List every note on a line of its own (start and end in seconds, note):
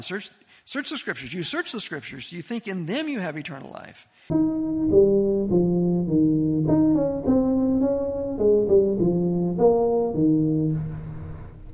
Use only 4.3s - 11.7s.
4.30 4.88 D#4
4.91 5.49 G3
5.50 6.07 F3
6.07 6.65 D#3
6.68 6.94 D#4
6.94 7.23 C#4
7.26 7.80 C4
7.80 8.38 C#4
8.38 8.67 G#3
8.68 8.97 G3
8.99 9.57 F3
9.58 10.13 A#3
10.13 10.72 D#3